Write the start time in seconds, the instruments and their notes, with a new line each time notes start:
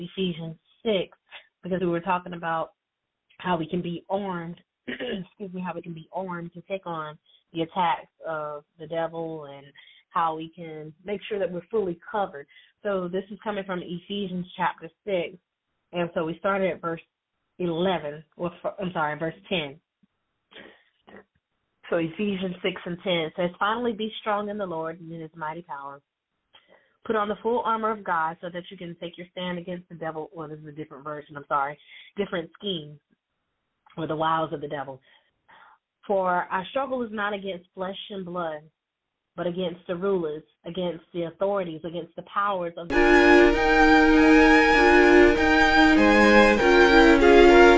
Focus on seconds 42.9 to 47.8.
42.90 cello D4, viola F4, violin A#4 G#5
43.53 cello D#4, viola D#4, violin G5
44.16 violin G#5
44.74 cello D4, viola F4
45.35 viola D#4, cello D#4, violin G5
45.96 cello G#3, violin C5 G#5
46.56 cello C#4, viola F4, violin A#4 G5
46.91 viola E4
47.19 viola F4, violin G#4 F5
47.49 violin A#4